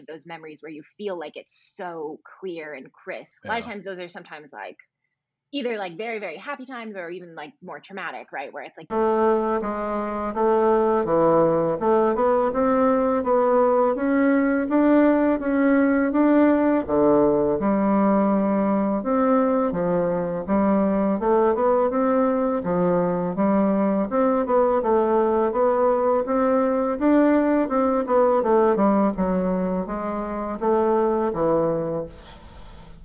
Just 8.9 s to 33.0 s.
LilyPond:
\new Staff \with { instrumentName = "bassoon" } { \time 4/4 \tempo 4 = 83 a4 gis4 a4 e4 | a8 b8 c'4 b4 cis'4 | d'4 cis'4 d'4 d4 | g2 c'4 f4 |
g4 a8 b8 c'4 f4 | g4 c'8 b8 a4 b4 | c'4 d'4 c'8 b8 a8 g8 | fis4 gis4 a4 e4 | }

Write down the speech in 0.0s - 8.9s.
of those memories where you feel like it's so clear and crisp yeah. a lot of times those are sometimes like either like very very happy times or even like more traumatic right where it's like